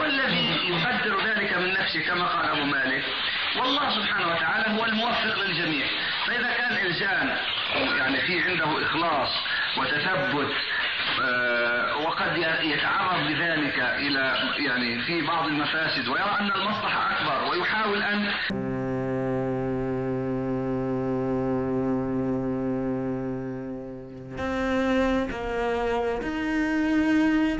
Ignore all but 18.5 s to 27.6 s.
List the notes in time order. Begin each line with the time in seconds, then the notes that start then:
18.50 C3
24.38 C4
25.30 A#3
26.21 D#4